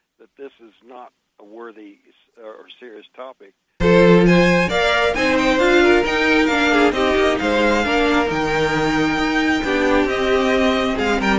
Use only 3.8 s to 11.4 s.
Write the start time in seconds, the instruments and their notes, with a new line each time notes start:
3.80 cello F3, viola F4, violin A4 C5
4.25 violin C5 G#5
4.68 cello A#3, viola A#4, violin D5 F5
5.14 cello C4, viola D#4, violin C5 G#5
5.38 violin G5
5.58 cello D4, viola F4, violin F5
5.82 violin A#4
6.04 viola D#4, cello D#4, violin G5
6.46 cello A#3, viola D4, violin F5
6.72 violin G#4
6.91 cello C4, viola D#4, violin G4 D#5
7.16 cello A#3
7.38 cello G#3, violin C5 F5
7.84 cello A#3, viola D4, violin A#4
8.26 cello D#3, viola D#4, violin G5
9.17 cello D#4
9.64 cello B3, viola D4, violin G4
10.04 cello C4, viola C4, violin D#5
10.95 cello G#3, violin G#4 F5
11.20 cello G3, violin A#4 G5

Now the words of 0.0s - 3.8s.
that this is not a worthy or serious topic,